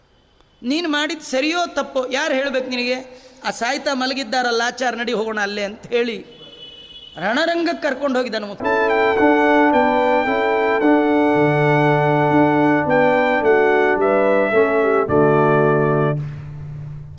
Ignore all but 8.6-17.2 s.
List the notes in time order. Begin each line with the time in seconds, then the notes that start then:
8.60 C#4 E4 A4 A5
8.89 G5
9.16 D4 F#5
9.71 B3 B4 G5
10.24 C#4 E4 A4
10.80 D4 F#5
11.34 D3
12.30 D4
12.85 B3 B4 G5
13.41 A3 F#4 F#5
13.96 G3 B4 E5
14.50 A3 C#4 A4
14.82 G4
15.06 D3 A3 F#4 D5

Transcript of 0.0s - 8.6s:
ನೀನು ಮಾಡಿದ್ದು ಸರಿಯೋ ತಪ್ಪೋ ಯಾರು ಹೇಳಬೇಕು ನಿನಗೆ? ಆ ಸಾಯ್ತ ಮಲಗಿದ್ದಾರಲ್ಲ ಆಚಾರ ನಡಿ ಹೋಗೋಣ ಅಲ್ಲೇ ಅಂತ ಹೇಳಿ ರಣರಂಗಕ್ಕೆ ಕರ್ಕೊಂಡು ಹೋಗಿದ್ದಾನೆ.